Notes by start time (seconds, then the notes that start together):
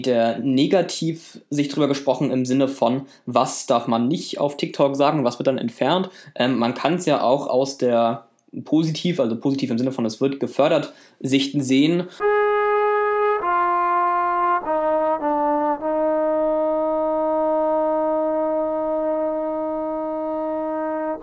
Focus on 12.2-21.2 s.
12.20 G#4
13.41 F4
14.65 D#4
15.19 D4
15.79 D#4